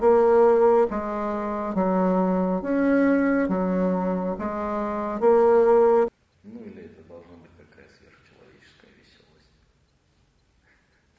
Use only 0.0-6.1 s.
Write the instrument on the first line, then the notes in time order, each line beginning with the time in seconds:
bassoon
0.00 A#3
0.90 G#3
1.75 F#3
2.62 C#4
3.49 F#3
4.38 G#3
5.20 A#3